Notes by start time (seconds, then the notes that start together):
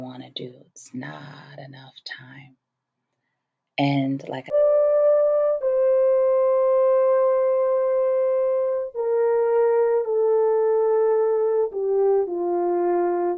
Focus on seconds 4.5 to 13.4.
4.50 D5
5.61 C5
8.94 A#4
10.04 A4
11.72 G4
12.26 F4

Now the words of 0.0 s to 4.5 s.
want to do, it's not enough time. And like